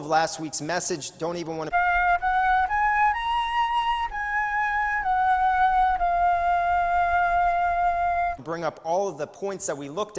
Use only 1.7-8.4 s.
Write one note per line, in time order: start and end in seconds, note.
1.71 2.19 F5
2.20 2.67 F#5
2.68 3.13 G#5
3.13 4.08 A#5
4.10 5.02 G#5
5.02 5.98 F#5
5.98 8.36 F5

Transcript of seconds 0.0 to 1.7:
of last week's message, don't even want